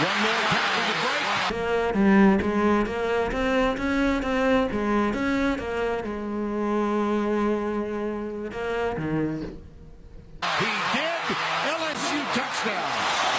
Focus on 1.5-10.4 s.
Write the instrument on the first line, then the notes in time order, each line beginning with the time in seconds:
cello
1.50 A#3
1.93 G3
2.41 G#3
2.86 A#3
3.31 C4
3.77 C#4
4.22 C4
4.71 G#3
5.14 C#4
5.58 A#3
6.03 G#3
8.51 A#3
8.97 D#3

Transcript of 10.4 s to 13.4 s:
He did. LSU touchdown.